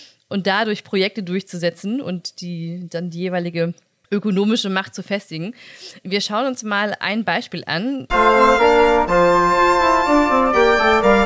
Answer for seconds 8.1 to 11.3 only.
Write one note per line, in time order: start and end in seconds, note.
8.10 8.57 A3
8.10 8.34 F4
8.10 8.58 C5
8.10 9.06 F5
8.34 8.59 C4
8.57 9.06 A#3
8.57 9.08 D4
8.57 9.07 A#4
9.06 9.55 F3
9.06 10.52 F4
9.06 10.05 C5
9.06 10.53 A5
9.56 9.79 F4
9.79 10.03 E4
10.05 10.29 D4
10.05 11.25 D5
10.29 10.53 C4
10.52 10.78 A#3
10.52 10.76 G4
10.52 11.01 G5
10.78 11.02 A3
10.78 11.02 A4
11.02 11.25 G3
11.02 11.25 A#4
11.02 11.25 F5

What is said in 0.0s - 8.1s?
und dadurch Projekte durchzusetzen und die dann die jeweilige ökonomische Macht zu festigen. Wir schauen uns mal ein Beispiel an.